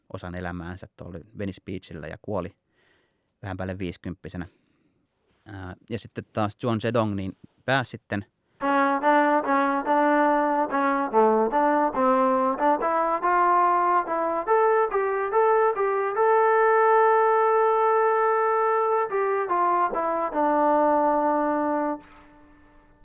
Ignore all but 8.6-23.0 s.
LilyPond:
\new Staff \with { instrumentName = "trombone" } { \time 4/4 \tempo 4 = 143 cis'4 d'4 cis'4 d'4~ | d'4 cis'4 a4 d'4 | c'4. d'8 e'4 f'4~ | f'4 e'4 a'4 g'4 |
a'4 g'4 a'2~ | a'1~ | a'4 g'4 f'4 e'4 | d'1 | }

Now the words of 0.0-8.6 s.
osan elämäänsä tuolla Venice Beachillä ja kuoli vähän päälle viisikymppisenä. Ja sitten taas John Zedong niin pääsi sitten